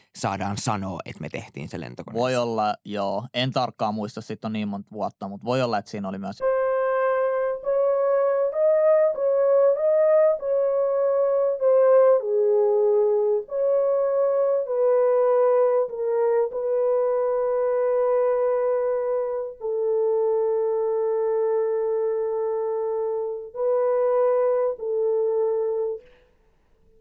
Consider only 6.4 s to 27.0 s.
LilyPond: \new Staff \with { instrumentName = "horn" } { \time 4/4 \tempo 4 = 98 c''2 cis''4. dis''8~ | dis''8 cis''4 dis''4 cis''4.~ | cis''8 c''4 gis'2 cis''8~ | cis''4. b'2 ais'8~ |
ais'8 b'2.~ b'8~ | b'4. a'2~ a'8~ | a'1 | b'2 a'2 | }